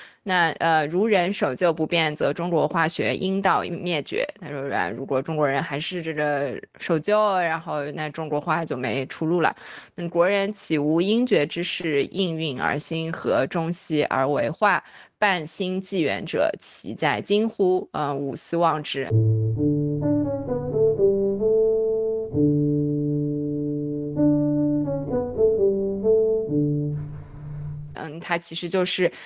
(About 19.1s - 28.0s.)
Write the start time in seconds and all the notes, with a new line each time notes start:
19.10 A2
19.56 D3
20.01 D4
20.23 C#4
20.48 B3
20.72 A3
20.97 G3
21.38 A3
22.33 D3
24.16 D4
24.84 C#4
25.10 B3
25.36 A3
25.57 G3
26.02 A3
26.48 D3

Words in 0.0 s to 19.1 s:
那呃如人守旧不变，则中国化学应到灭绝。他说，如果中国人还是这个守旧，然后那中国化就没出路了。那国人岂无应绝之势，应运而兴，合中西而为化？半心纪元者，其在今乎？嗯，吾思望之。